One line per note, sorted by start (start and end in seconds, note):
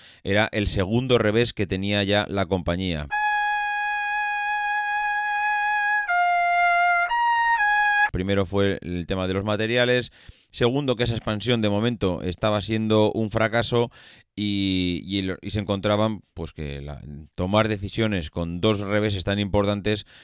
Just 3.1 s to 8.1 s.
3.10 6.08 G#5
6.08 7.08 F5
7.09 7.58 A#5
7.58 8.08 G#5